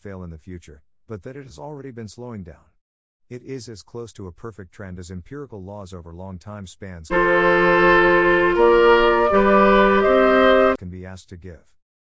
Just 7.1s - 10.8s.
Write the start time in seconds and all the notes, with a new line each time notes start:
7.10 F3 F4 A4 C5
8.55 A#3 A#4 D5
9.30 G3 G4 B4
10.00 C5 D#5
10.06 C4